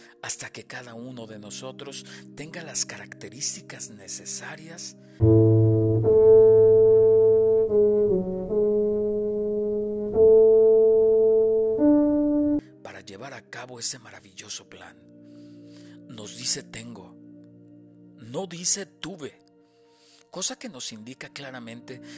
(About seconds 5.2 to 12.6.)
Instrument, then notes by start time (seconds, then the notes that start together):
tuba
5.20 A2
6.03 A3
7.67 G#3
8.08 F#3
8.48 G#3
10.13 A3
11.78 D4